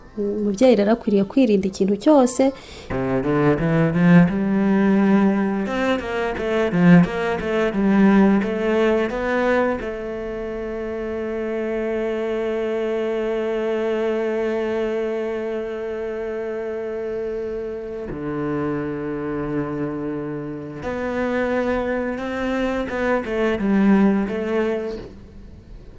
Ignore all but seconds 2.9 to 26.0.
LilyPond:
\new Staff \with { instrumentName = "cello" } { \time 4/4 \tempo 4 = 87 c8 d8 e8 f8 g2 | c'8 ais8 a8 f8 ais8 a8 g4 | a4 b4 a2~ | a1~ |
a1~ | a2 d2~ | d2 b2 | c'4 b8 a8 g4 a4 | }